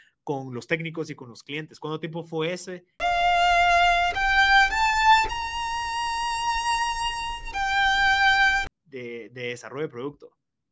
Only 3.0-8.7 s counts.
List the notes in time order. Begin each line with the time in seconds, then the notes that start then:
3.00 F5
4.14 G5
4.70 A5
5.29 A#5
7.53 G5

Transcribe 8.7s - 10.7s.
de, de desarrollo de producto?